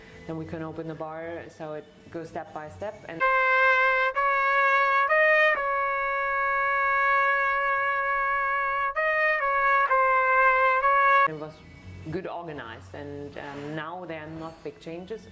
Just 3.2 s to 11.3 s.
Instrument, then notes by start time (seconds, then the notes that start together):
trumpet
3.20 C5
4.14 C#5
5.08 D#5
5.55 C#5
8.95 D#5
9.40 C#5
9.89 C5
10.81 C#5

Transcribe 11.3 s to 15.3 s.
it was good organized. And um, now there are not big changes,